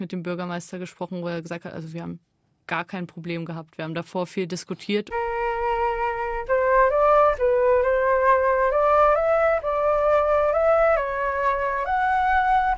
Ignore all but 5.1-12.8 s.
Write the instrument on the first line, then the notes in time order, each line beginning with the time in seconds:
flute
5.10 A#4
6.48 C5
6.90 D5
7.38 B4
7.82 C5
8.71 D5
9.15 E5
9.62 D5
10.53 E5
10.96 C#5
11.85 F#5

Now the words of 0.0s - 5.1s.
mit dem Bürgermeister gesprochen, wo er gesagt hat, also wir haben gar kein Problem gehabt. Wir haben davor viel diskutiert